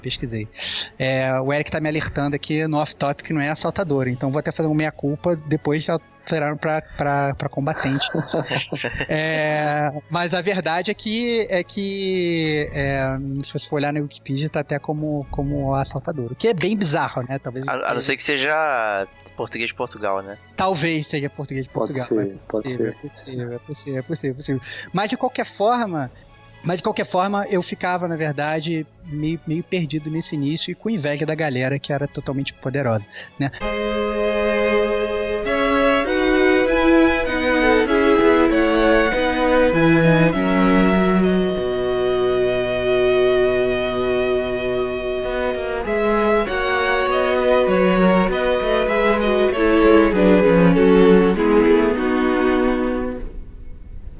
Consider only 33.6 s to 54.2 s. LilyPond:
<<
  \new Staff \with { instrumentName = "violin" } { \time 4/4 \tempo 4 = 98 dis''2. e''4 | fis''4 gis''4 fis''4 e''4 | fis''2 gis''4 e''4~ | e''8 dis''2.~ dis''8~ |
dis''1 | e''4 fis''4 dis''4 cis''4 | dis''4 e''8 dis''8 cis''4 b'4 | a'4 gis'4 fis'2 | }
  \new Staff \with { instrumentName = "violin" } { \time 4/4 c''2. cis''4 | b'2~ b'8 a'8 gis'4 | cis''4 b'2 ais'4~ | ais'8 b'2.~ b'8~ |
b'1~ | b'4 cis''4. b'4 ais'8 | b'2 a'4 gis'4 | fis'4 e'4 dis'2 | }
  \new Staff \with { instrumentName = "viola" } { \time 4/4 gis'1 | fis'4 e'4 dis'4 e'4~ | e'4 dis'4 e'8 dis'8 cis'4 | fis'1~ |
fis'1 | gis'4 fis'2.~ | fis'4 gis'8 fis'8 e'4 d'8 cis'8~ | cis'4 b2. | }
  \new Staff \with { instrumentName = "cello" } { \time 4/4 gis2. cis'4 | dis'4 e'4 b4 cis'8 b8 | a4 b4 e4 fis4~ | fis4 b,2.~ |
b,2. b8 ais8 | gis4 ais4 b4 fis4 | b8 a8 gis4 a8 gis8 fis8 f8 | fis4 gis8 a8 b2 | }
>>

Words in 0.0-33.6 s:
Pesquisei. É, o Eric tá me alertando aqui no off-topic que não é assaltador. Então vou até fazer uma meia-culpa depois de alteraram para combatente. é, mas a verdade é que, é que é, se você for olhar na Wikipedia, tá até como, como assaltador. O que é bem bizarro, né? Talvez a, a não ser que seja português de Portugal, né? Talvez seja português de Portugal. Pode ser, pode ser. É possível, é possível, é possível, é possível. Mas de qualquer forma, mas de qualquer forma, eu ficava, na verdade, meio, meio perdido nesse início e com inveja da galera que era totalmente poderosa. Né?